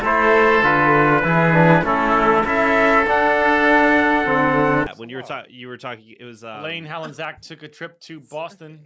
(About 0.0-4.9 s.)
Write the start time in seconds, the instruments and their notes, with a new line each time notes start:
0.00 cello A3, trombone E4, oboe A4, trumpet C5
0.62 cello D3, trombone F4, trumpet B4
1.23 cello E3, trombone E4, oboe G#4
1.53 trombone D4
1.82 cello A3, trombone C#4, oboe E4, trumpet A4
2.44 cello C#4, trombone E4, oboe A4, trumpet E5
3.06 trombone D4, cello D4, trumpet F#5
4.25 cello D3, trombone C4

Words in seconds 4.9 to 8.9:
Thanks When you were talking, you were talking. It was um, Lane, Hal, and Zach took a trip to Boston.